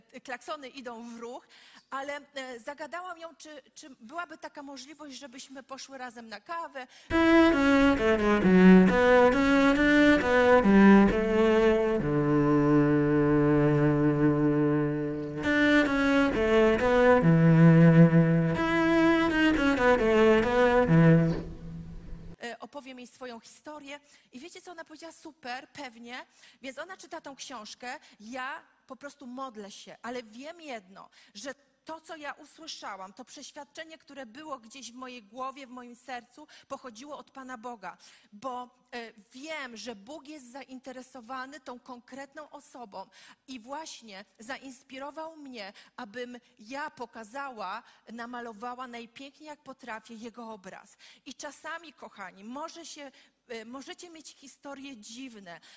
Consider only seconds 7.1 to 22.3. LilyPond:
\new Staff \with { instrumentName = "cello" } { \time 4/4 \tempo 4 = 135 e'4 cis'4 a8 gis8 fis4 | b4 cis'4 d'4 b4 | g4 a2 d4~ | d1~ |
d2~ d8. d'4 cis'16~ | cis'8. a4 b4 e4~ e16~ | e4.~ e16 e'4.~ e'16 dis'8 | cis'8 b8 a4 b4 e4 | }